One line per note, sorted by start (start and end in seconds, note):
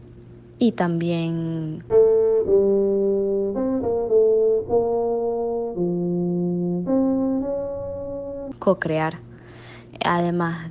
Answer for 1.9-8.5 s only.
1.90 2.45 A3
2.46 3.54 G3
3.54 3.82 C4
3.82 4.08 A#3
4.08 4.63 A3
4.69 5.75 A#3
5.75 6.85 F3
6.86 7.40 C4
7.40 8.51 C#4